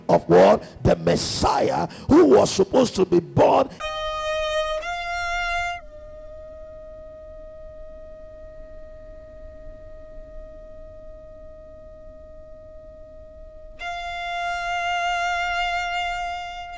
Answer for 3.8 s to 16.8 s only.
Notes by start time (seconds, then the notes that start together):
3.80 D#5
4.81 F5
5.79 D#5
13.80 F5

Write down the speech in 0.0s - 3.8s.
of what? The Messiah who was supposed to be born